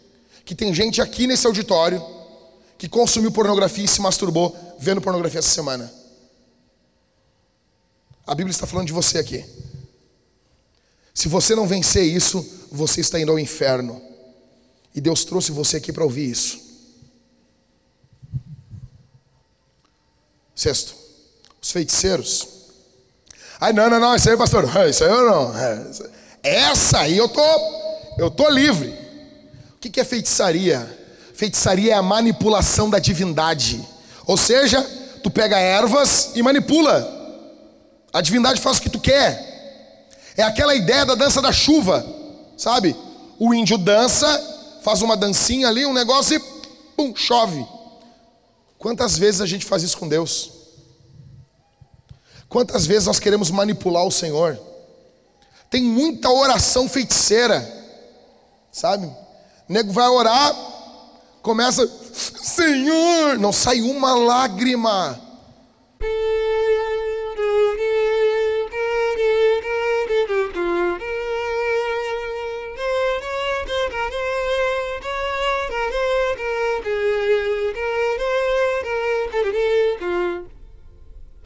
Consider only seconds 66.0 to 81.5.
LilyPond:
\new Staff \with { instrumentName = "violin" } { \time 4/4 \tempo 4 = 133 a'2. gis'4 | a'2 ais'4 a'4 | ais'4 a'8 g'8 f'4 ais'4~ | ais'2. c''4 |
cis''4 c''8 ais'8 c''2 | cis''4. ais'8 c''4 ais'4 | gis'2 ais'4 c''4~ | c''8 ais'4 a'16 g'16 a'4 f'4 | }